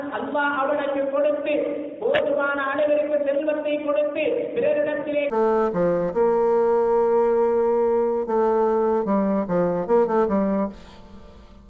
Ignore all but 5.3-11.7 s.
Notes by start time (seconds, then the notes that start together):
5.30 A3
5.73 F3
6.13 A#3
8.26 A3
9.05 G3
9.47 F3
9.86 A#3
10.07 A3
10.28 G3